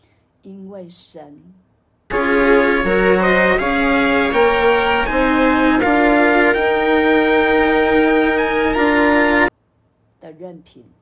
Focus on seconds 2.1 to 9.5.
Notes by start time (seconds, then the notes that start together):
2.10 C#4 F4 G#4 C#5
2.84 F#3 F#4 A#4
3.19 C5 D#5
3.58 C#4 G#4 C#5 F5
4.32 A#3 A#4 G5
5.05 C4 D#4 C5 G#5
5.79 D4 F4 A#4 F5
6.54 D#4 G5
8.37 G#5
8.73 D4 F4 A#5